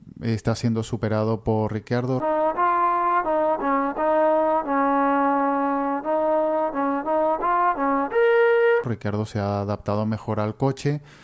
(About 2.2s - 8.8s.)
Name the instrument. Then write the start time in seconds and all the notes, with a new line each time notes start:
trombone
2.20 D#4
2.56 F4
3.24 D#4
3.60 C#4
3.97 D#4
4.65 C#4
6.03 D#4
6.73 C#4
7.04 D#4
7.41 F4
7.75 C#4
8.11 A#4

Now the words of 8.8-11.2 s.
Ricciardo se ha adaptado mejor al coche.